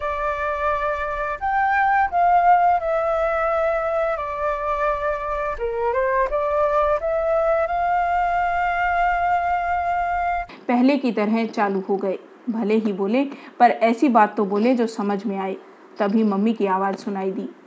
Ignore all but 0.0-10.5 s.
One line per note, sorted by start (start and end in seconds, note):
0.00 1.39 D5
1.40 2.09 G5
2.10 2.80 F5
2.80 4.16 E5
4.16 5.56 D5
5.58 5.93 A#4
5.93 6.28 C5
6.29 6.99 D5
7.00 7.66 E5
7.66 10.46 F5